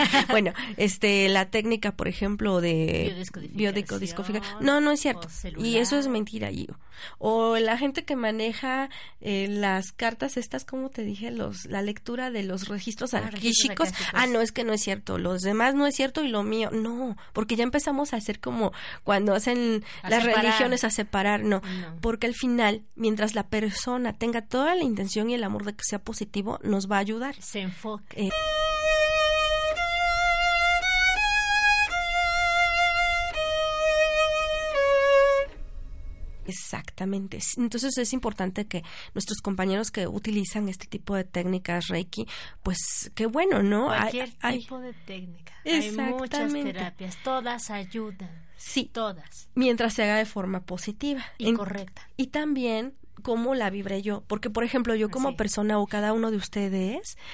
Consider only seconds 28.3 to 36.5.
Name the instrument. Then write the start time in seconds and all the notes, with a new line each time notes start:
violin
28.30 D#5
29.76 F5
30.81 F#5
31.16 G#5
31.90 F5
33.34 D#5
34.74 C#5